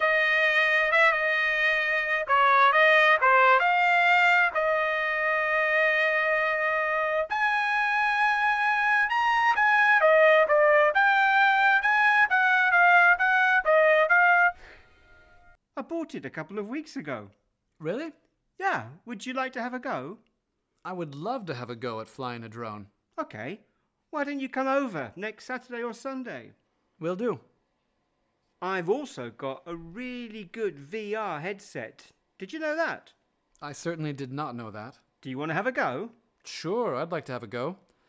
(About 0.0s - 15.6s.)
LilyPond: \new Staff \with { instrumentName = "trumpet" } { \time 4/4 \tempo 4 = 132 dis''2 e''8 dis''4.~ | dis''4 cis''4 dis''4 c''4 | f''2 dis''2~ | dis''1 |
gis''1 | ais''4 gis''4 dis''4 d''4 | g''2 gis''4 fis''4 | f''4 fis''4 dis''4 f''4 | }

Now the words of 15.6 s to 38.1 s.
I bought it a couple of weeks ago. Really? Yeah, would you like to have a go? I would love to have a go at flying a drone. Okay. Why don't you come over next Saturday or Sunday? Will do. I've also got a really good VR headset. Did you know that? I certainly did not know that. Do you want to have a go? Sure, I'd like to have a go.